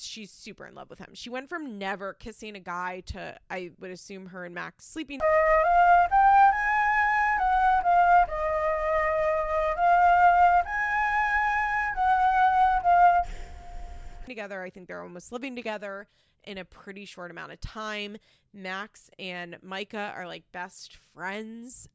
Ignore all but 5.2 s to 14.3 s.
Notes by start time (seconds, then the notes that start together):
5.20 D#5
5.63 F5
6.10 G5
6.51 G#5
7.38 F#5
7.83 F5
8.27 D#5
9.76 F5
10.64 G#5
11.94 F#5
12.82 F5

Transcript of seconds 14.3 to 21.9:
together. I think they're almost living together in a pretty short amount of time. Max and Micah are like best friends.